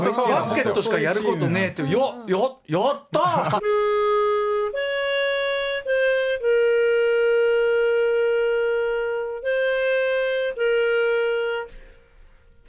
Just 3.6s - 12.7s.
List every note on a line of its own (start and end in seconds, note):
3.60 4.71 G#4
4.72 5.83 C#5
5.85 6.40 C5
6.40 9.42 A#4
9.42 10.53 C5
10.56 11.67 A#4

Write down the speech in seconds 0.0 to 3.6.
バスケットしかやることねえってよよやったー。